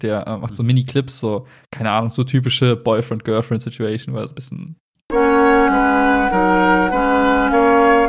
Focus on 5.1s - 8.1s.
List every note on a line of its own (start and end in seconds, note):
5.10 5.68 A#3
5.10 6.30 C#4
5.10 5.70 C#5
5.10 7.49 F#5
5.68 6.29 G#3
5.68 6.31 B4
6.30 6.91 F#3
6.30 6.89 D#4
6.30 6.90 A#4
6.90 7.51 G#3
6.90 8.08 C#4
6.90 7.50 B4
7.49 8.08 A#3
7.49 8.08 C#5
7.49 8.08 F5